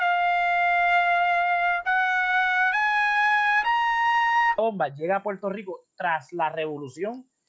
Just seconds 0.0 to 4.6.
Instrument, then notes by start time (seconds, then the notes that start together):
trumpet
0.00 F5
1.85 F#5
2.72 G#5
3.64 A#5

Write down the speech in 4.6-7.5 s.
bomba llega a Puerto Rico tras la revolución